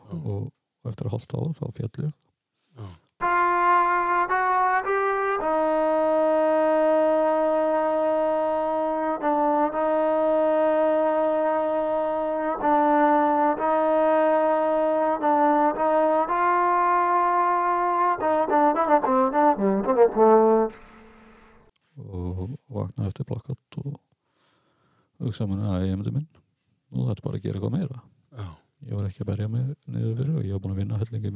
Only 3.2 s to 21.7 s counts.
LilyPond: \new Staff \with { instrumentName = "trombone" } { \time 4/4 \tempo 4 = 110 f'2 fis'4 g'4 | dis'1~ | dis'2. d'4 | dis'1~ |
dis'4~ dis'16 d'4.~ d'16 dis'4~ | dis'2 d'4 dis'4 | f'2.~ f'8 dis'8 | d'8 e'16 d'16 c'8 d'8 g8 c'16 ais16 a4 | }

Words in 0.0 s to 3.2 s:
Og, og eftir að halda ár þá fjall ég. Já,